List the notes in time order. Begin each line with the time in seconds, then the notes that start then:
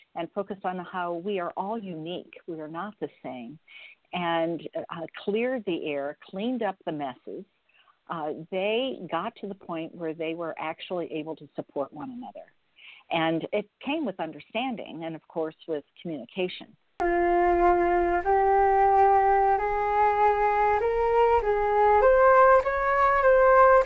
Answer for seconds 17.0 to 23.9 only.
17.00 F4
18.24 G4
19.58 G#4
20.80 A#4
21.42 G#4
22.01 C5
22.64 C#5
23.22 C5